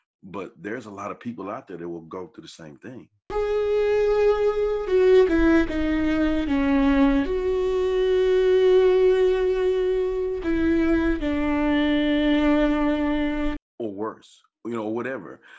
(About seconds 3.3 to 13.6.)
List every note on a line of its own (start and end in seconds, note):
3.30 4.87 G#4
4.87 5.27 F#4
5.28 5.67 E4
5.68 6.47 D#4
6.47 7.25 C#4
7.25 10.41 F#4
10.43 11.20 E4
11.20 13.57 D4